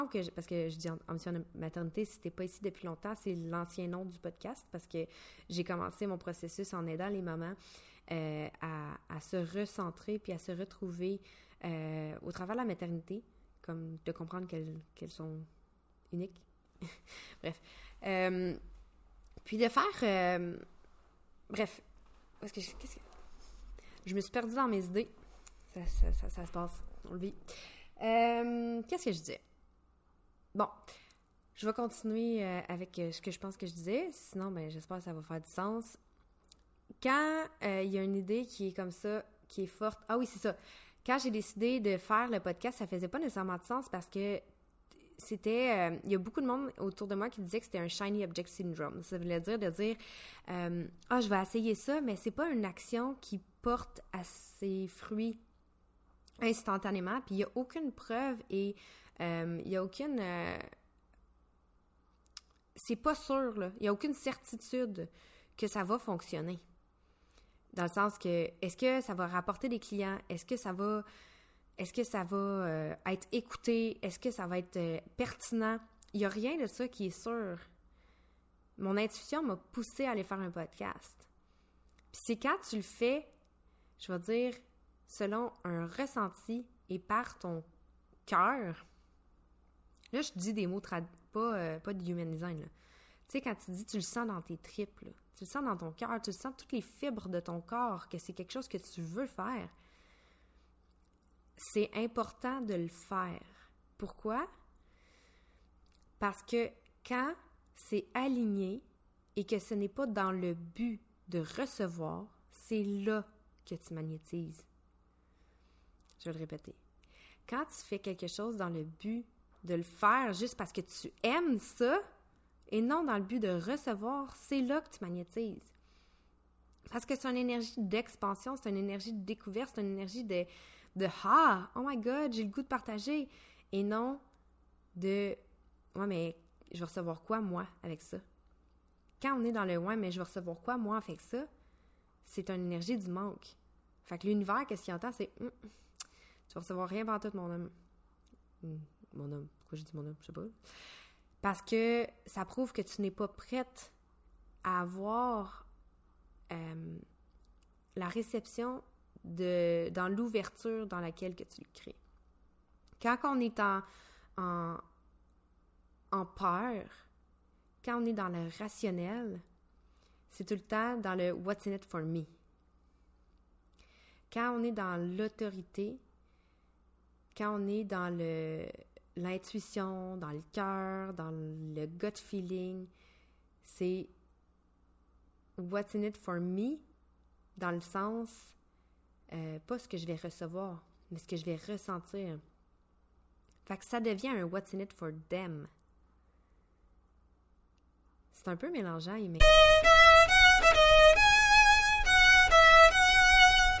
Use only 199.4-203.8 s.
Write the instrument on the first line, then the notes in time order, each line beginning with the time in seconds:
violin
199.40 D#5
199.83 E5
200.28 F#5
200.62 E5
200.74 D#5
201.15 G#5
202.05 F#5
202.50 E5
202.90 F#5